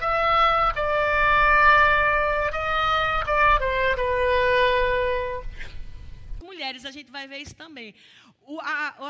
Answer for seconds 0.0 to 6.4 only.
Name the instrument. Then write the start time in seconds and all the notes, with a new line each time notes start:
oboe
0.00 E5
0.75 D5
2.52 D#5
3.26 D5
3.60 C5
3.97 B4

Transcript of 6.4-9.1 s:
mulheres. A gente vai ver isso também. O, a,